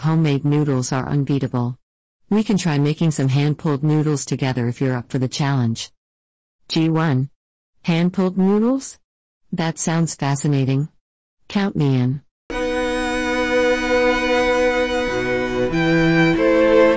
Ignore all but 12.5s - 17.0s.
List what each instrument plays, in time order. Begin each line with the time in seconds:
12.50 cello B3, viola D#4, violin B4 F#5
15.07 cello B2
15.69 cello E3, viola E4, violin G5
16.36 cello A3, violin A4 C5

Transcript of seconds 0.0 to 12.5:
homemade noodles are unbeatable. We can try making some hand-pulled noodles together if you're up for the challenge. G1. Hand-pulled noodles? That sounds fascinating. Count me in.